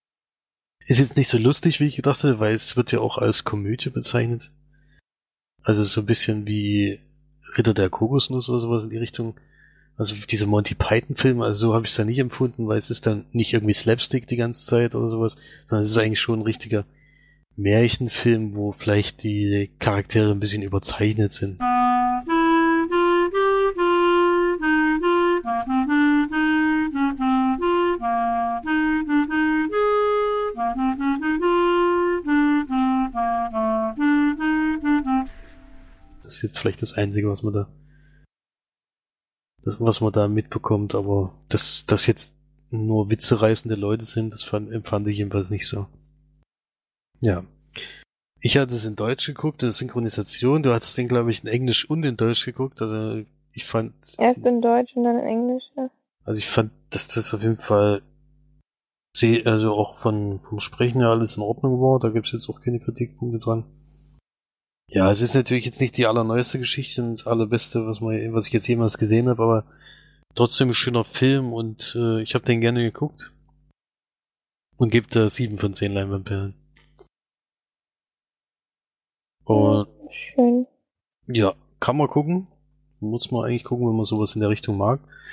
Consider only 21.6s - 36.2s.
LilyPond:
\new Staff \with { instrumentName = "clarinet" } { \time 4/4 \tempo 4 = 141 b4. e'4. f'4 | g'4 f'2 dis'4 | f'4 ais8 c'8 d'4 dis'4~ | dis'8 cis'8 c'4 f'4 ais4~ |
ais8 dis'4 d'8 dis'4 gis'4~ | gis'4 ais8 c'8 cis'8 dis'8 f'4~ | f'4 d'4 c'4 ais4 | a4 d'4 dis'4 d'8 c'8 | }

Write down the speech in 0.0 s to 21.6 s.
Ist jetzt nicht so lustig, wie ich gedacht hätte, weil es wird ja auch als Komödie bezeichnet. Also so ein bisschen wie Ritter der Kokosnuss oder sowas in die Richtung. Also diese Monty Python-Filme, also so habe ich es da nicht empfunden, weil es ist dann nicht irgendwie Slapstick die ganze Zeit oder sowas, sondern es ist eigentlich schon ein richtiger Märchenfilm, wo vielleicht die Charaktere ein bisschen überzeichnet sind.